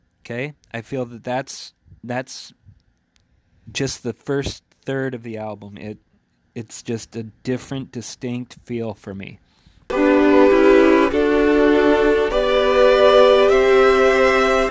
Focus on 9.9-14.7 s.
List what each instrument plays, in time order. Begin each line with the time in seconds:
9.90 cello B3, violin D4 B4, viola G4
10.50 cello C#4, violin E4
11.11 cello D4, viola D4, violin F#4 A4
12.30 cello B3, viola G4, violin B4 D5
13.48 cello C4, violin C5 E5